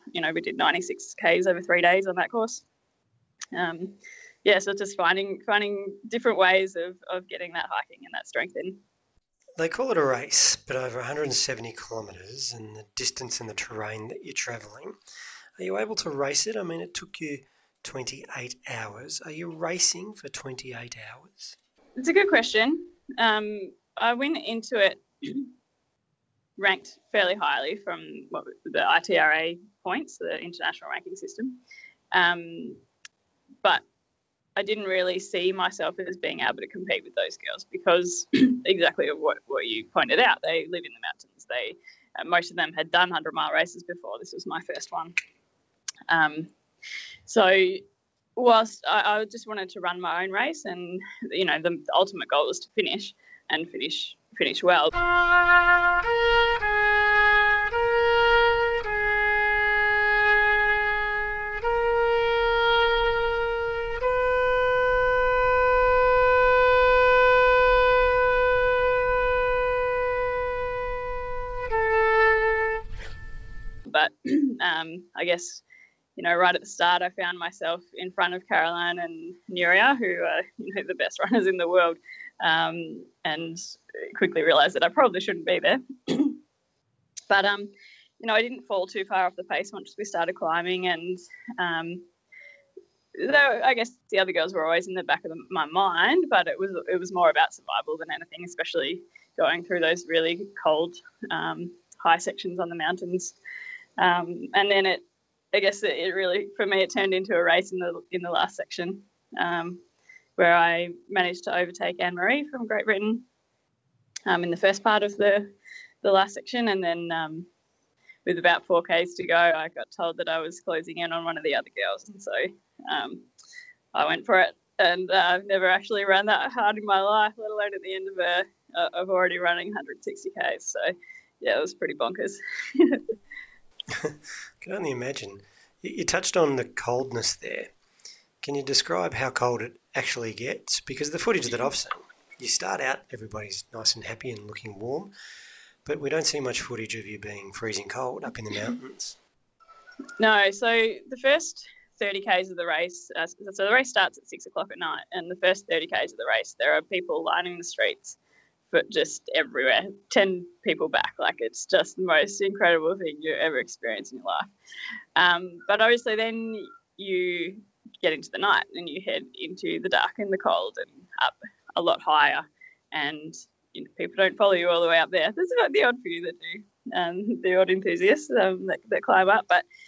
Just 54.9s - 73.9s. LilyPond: \new Staff \with { instrumentName = "oboe" } { \time 4/4 \tempo 4 = 107 f'2 ais'4 gis'4~ | gis'4 ais'2 gis'4~ | gis'1 | ais'1~ |
ais'16 b'2.~ b'8.~ | b'1~ | b'1~ | b'2 a'2 | }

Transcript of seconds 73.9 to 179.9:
But um, I guess you know, right at the start, I found myself in front of Caroline and Nuria, who are you know the best runners in the world, um, and quickly realised that I probably shouldn't be there. but um, you know, I didn't fall too far off the pace once we started climbing, and um, though I guess the other girls were always in the back of the, my mind, but it was it was more about survival than anything, especially going through those really cold um, high sections on the mountains. Um, and then it I guess it, really, for me, it turned into a race in the in the last section, um, where I managed to overtake Anne Marie from Great Britain um, in the first part of the the last section, and then um, with about four k's to go, I got told that I was closing in on one of the other girls, and so um, I went for it. And uh, I've never actually run that hard in my life, let alone at the end of a uh, of already running 160 k's. So yeah, it was pretty bonkers. can only imagine. You touched on the coldness there. Can you describe how cold it actually gets? Because the footage that I've seen, you start out, everybody's nice and happy and looking warm, but we don't see much footage of you being freezing cold up in the mountains. No, so the first 30 k's of the race, uh, so the race starts at six o'clock at night, and the first 30 k's of the race, there are people lining the streets, but just everywhere, 10 people back. Like it's just the most incredible thing you ever experience in your life. Um, but obviously, then you get into the night and you head into the dark and the cold and up a lot higher, and you know, people don't follow you all the way up there. There's about the odd few that do, um, the odd enthusiasts um, that, that climb up, but